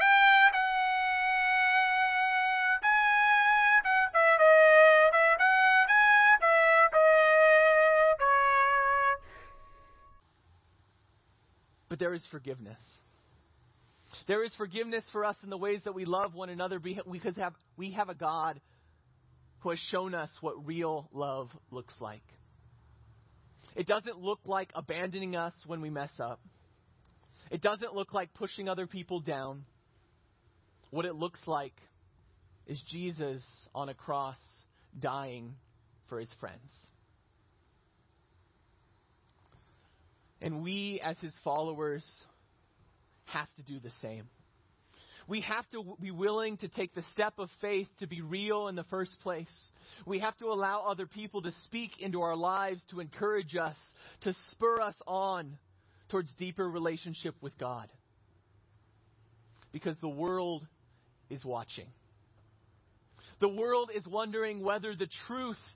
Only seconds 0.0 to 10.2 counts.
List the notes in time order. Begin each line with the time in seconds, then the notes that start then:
0.00 G5
0.52 F#5
2.82 G#5
3.84 F#5
4.13 E5
4.38 D#5
5.12 E5
5.38 F#5
5.87 G#5
6.40 E5
6.92 D#5
8.18 C#5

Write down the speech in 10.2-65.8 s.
But there is forgiveness. There is forgiveness for us in the ways that we love one another because we have a God who has shown us what real love looks like. It doesn't look like abandoning us when we mess up. It doesn't look like pushing other people down. What it looks like is Jesus on a cross dying for his friends. And we, as his followers, have to do the same. We have to be willing to take the step of faith to be real in the first place. We have to allow other people to speak into our lives, to encourage us, to spur us on towards deeper relationship with God. Because the world is watching. The world is wondering whether the truth